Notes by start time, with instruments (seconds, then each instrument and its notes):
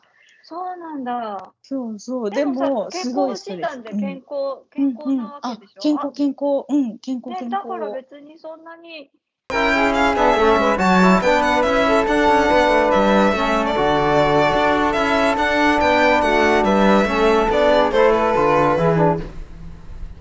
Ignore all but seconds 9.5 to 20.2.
9.50 cello C#4, trombone E4, flute A#4, violin G5
9.75 flute G#4
9.94 violin F5
10.16 cello B3, trombone D4, violin E5
10.34 cello A3, trombone C#4, flute A4
10.57 cello G#3, flute B4
10.77 cello F#3, trombone F#4, flute C#5, violin A5
11.02 trombone E4
11.21 cello B3, trombone D4, flute B4, violin G5
11.42 violin F#5
11.62 cello C#4, trombone E4, violin E5
11.88 flute A4
12.07 trombone D4, cello D4, violin F#5
12.28 cello C#4
12.49 cello B3, flute B4
12.67 cello A3
12.91 cello G3, violin E5
13.32 cello A3, trombone C#4, flute A4
13.66 violin D5
13.76 cello D3, trombone F#4
14.53 cello D4
14.92 cello C#4, trombone E4, violin E5
15.36 trombone D4, cello D4, violin F#5
15.80 cello B3, flute B4, violin G5
16.21 cello A3, flute F#4, violin F#5
16.64 cello G3, flute B4, violin E5
17.05 cello A3, trombone C#4, flute A4
17.49 cello B3, trombone D4, violin D5
17.71 flute G#4
17.91 cello A3, trombone E4, flute A4, violin C5
18.12 violin B4
18.36 cello D3, trombone F4
18.77 cello E3, trombone E4, flute G#4
18.96 trombone D4